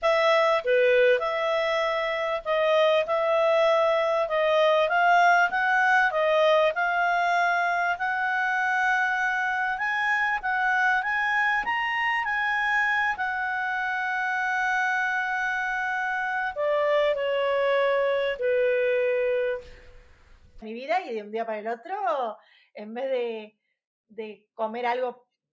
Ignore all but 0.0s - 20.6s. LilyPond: \new Staff \with { instrumentName = "clarinet" } { \time 4/4 \tempo 4 = 98 e''4 b'4 e''2 | dis''4 e''2 dis''4 | f''4 fis''4 dis''4 f''4~ | f''4 fis''2. |
gis''4 fis''4 gis''4 ais''4 | gis''4. fis''2~ fis''8~ | fis''2. d''4 | cis''2 b'2 | }